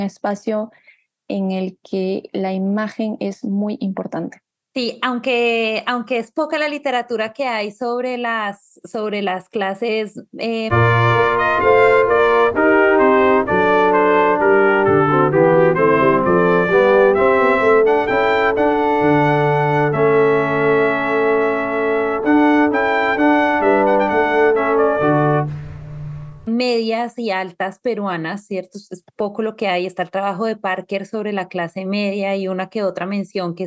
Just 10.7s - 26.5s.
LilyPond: <<
  \new Staff \with { instrumentName = "trumpet" } { \time 4/4 \tempo 4 = 130 d''4. dis''8 f''4 d''4 | ais'4 c''4 d''4 c''4 | ais'4 a'4 g'4 c''4 | d''2 e''4. fis''8 |
g''4 fis''2. | e''1~ | e''4 fis''4 g''4 fis''4 | e''8 fis''16 g''16 fis''4 e''8 d''4. | }
  \new Staff \with { instrumentName = "horn" } { \time 4/4 ais'2 c''4 ais'4 | g'2 a'2 | g'4. fis'8 g'8 fis'8 e'4 | a'4 g'2 a'4~ |
a'1~ | a'1~ | a'1 | b'4 a'2. | }
  \new Staff \with { instrumentName = "trombone" } { \time 4/4 f'1 | dis'2 d'2~ | d'4. c'8 b4 c'4~ | c'4 b4 c'4. d'8 |
e'4 d'2. | cis'1~ | cis'4 d'4 e'4 d'4~ | d'2 cis'4 fis'4 | }
  \new Staff \with { instrumentName = "tuba" } { \time 4/4 ais,4 ais4 a4 ais4 | dis'4 c'4 fis2 | g4 d4 e4 a8 g8 | f4 g4 c'8 b8 a4 |
cis'4 d'4 d2 | a1~ | a4 d'4 cis'4 d'4 | g4 a2 d4 | }
>>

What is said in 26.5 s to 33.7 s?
medias y altas peruanas, ¿cierto? Es poco lo que hay. Está el trabajo de Parker sobre la clase media y una que otra mención que